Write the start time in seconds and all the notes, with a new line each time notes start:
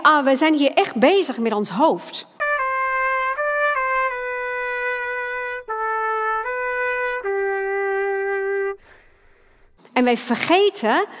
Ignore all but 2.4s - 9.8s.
2.40 D5
2.58 C5
3.36 D5
3.75 C5
4.09 B4
5.68 A4
6.44 B4
7.24 G4